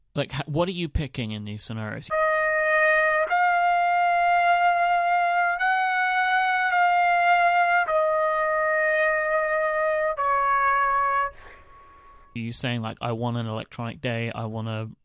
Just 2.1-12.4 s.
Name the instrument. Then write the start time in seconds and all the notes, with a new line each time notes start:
trumpet
2.10 D#5
3.29 F5
5.59 F#5
6.71 F5
7.87 D#5
10.17 C#5